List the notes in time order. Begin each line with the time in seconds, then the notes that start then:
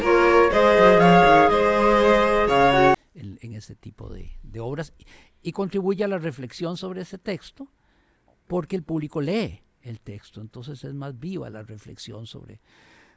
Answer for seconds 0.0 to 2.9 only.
0.00 A#3 F4 A#4 C#5
0.50 G#3 G#4 C5 D#5
0.78 F#3
0.97 F3 C#5 F5
1.24 D#3
1.49 G#3 C5 D#5
2.47 C#3 C#5 F5
2.71 F#4 F#5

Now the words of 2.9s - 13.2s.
en, ese tipo de, obras y contribuye a la reflexión sobre ese texto porque el público lee el texto, entonces es más viva la reflexión sobre...